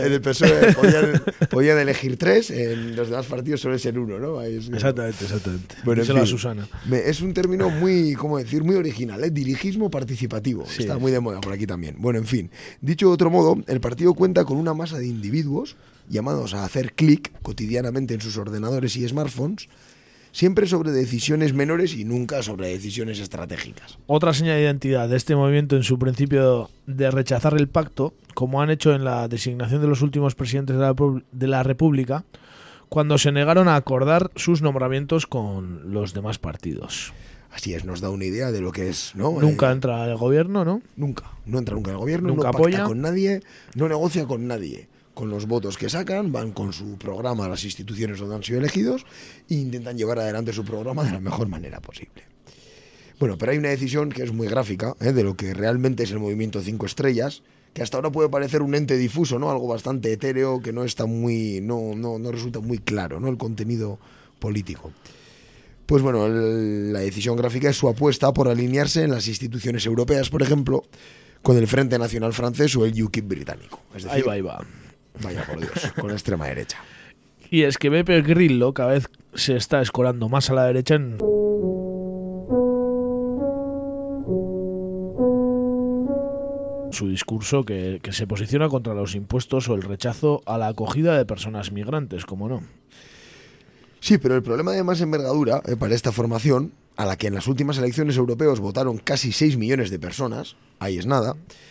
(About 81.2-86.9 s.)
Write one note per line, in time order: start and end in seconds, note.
81.20 81.60 G#3
81.60 82.48 F#3
82.49 83.37 B3
83.37 84.25 C#4
84.27 85.15 F#3
85.17 86.04 B3
86.04 86.92 C#4